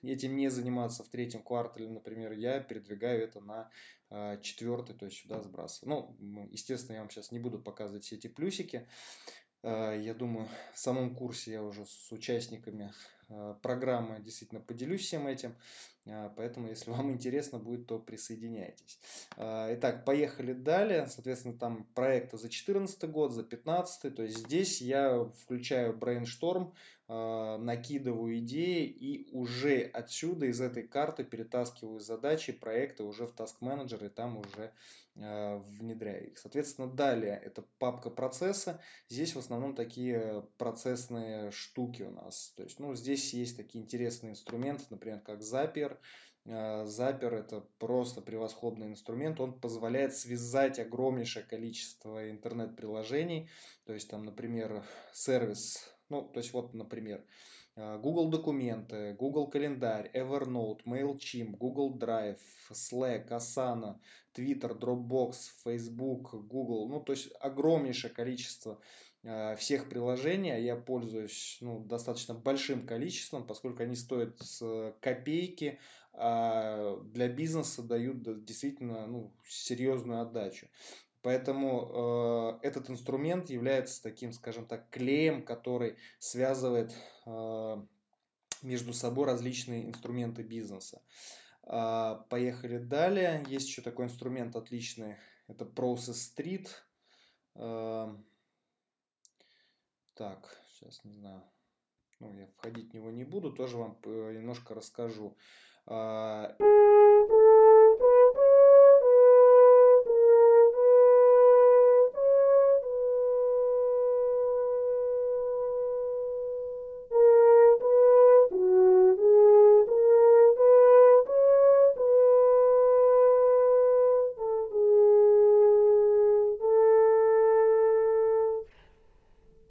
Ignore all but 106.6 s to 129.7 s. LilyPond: \new Staff \with { instrumentName = "horn" } { \time 4/4 \tempo 4 = 87 gis'4 a'4 b'8 cis''4 b'8~ | b'4 ais'4 b'2 | cis''4 b'2.~ | b'2.~ b'16 ais'8.~ |
ais'16 b'4 fis'4 gis'4 ais'8.~ | ais'16 b'4 cis''4 b'4.~ b'16~ | b'4.~ b'16 a'8 gis'4.~ gis'16~ | gis'4 a'2. | }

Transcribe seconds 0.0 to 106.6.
этим не заниматься в третьем квартале, например, я передвигаю это на э, четвертый, то есть сюда сбрасываю. Ну, естественно, я вам сейчас не буду показывать все эти плюсики. Э, я думаю, в самом курсе я уже с участниками программы действительно поделюсь всем этим. Э, поэтому, если вам интересно будет, то присоединяйтесь. Итак, поехали далее. Соответственно, там проекты за 2014 год, за 2015. То есть здесь я включаю brainstorm, накидываю идеи и уже отсюда, из этой карты перетаскиваю задачи, проекты уже в Task Manager и там уже внедряю их. Соответственно, далее это папка процесса. Здесь в основном такие процессные штуки у нас. То есть, ну, здесь есть такие интересные инструменты, например, как Zapier. Э, Zapier это просто превосходный инструмент. Он позволяет связать огромнейшее количество интернет-приложений. То есть, там, например, сервис, ну, то есть, вот, например, э, Google документы, Google календарь, Evernote, MailChimp, Google Drive, Slack, Asana, Twitter, Dropbox, Facebook, Google. Ну, то есть огромнейшее количество всех приложений, а я пользуюсь ну, достаточно большим количеством, поскольку они стоят с копейки, а для бизнеса дают действительно ну, серьезную отдачу. Поэтому э, этот инструмент является таким, скажем так, клеем, который связывает э, между собой различные инструменты бизнеса. Э, поехали далее. Есть еще такой инструмент отличный. Это Process Street. Э, так, сейчас не знаю. Ну, я входить в него не буду, тоже вам э, немножко расскажу. Э,